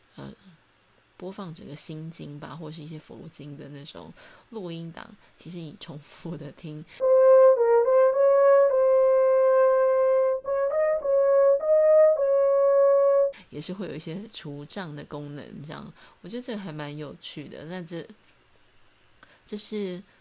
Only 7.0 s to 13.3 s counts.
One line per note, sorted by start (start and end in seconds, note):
7.00 7.57 C5
7.57 7.84 A#4
7.84 8.12 C5
8.12 8.70 C#5
8.70 10.43 C5
10.44 10.71 C#5
10.71 10.99 D#5
11.01 11.59 C#5
11.59 12.16 D#5
12.16 13.31 C#5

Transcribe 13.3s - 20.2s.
也是会有一些除障的功能。这样，我觉得这个还蛮有趣的。那这，这是